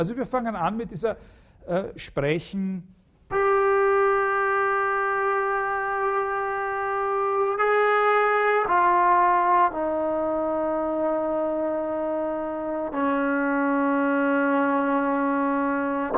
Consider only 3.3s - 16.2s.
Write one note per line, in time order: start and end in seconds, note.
3.30 7.58 G4
7.58 8.65 G#4
8.67 9.71 F4
9.71 12.92 D#4
12.92 16.13 C#4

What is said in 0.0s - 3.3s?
Also wir fangen an mit dieser äh, Sprechen,